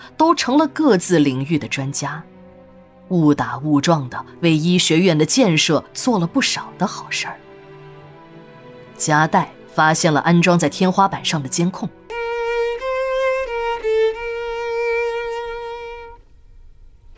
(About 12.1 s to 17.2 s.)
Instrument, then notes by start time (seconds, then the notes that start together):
violin
12.10 A#4
12.79 C5
13.46 A#4
13.82 A4
14.14 A#4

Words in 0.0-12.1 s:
都成了各自领域的专家。误打误撞的为医学院的建设做了不少的好事儿。加代发现了安装在天花板上的监控，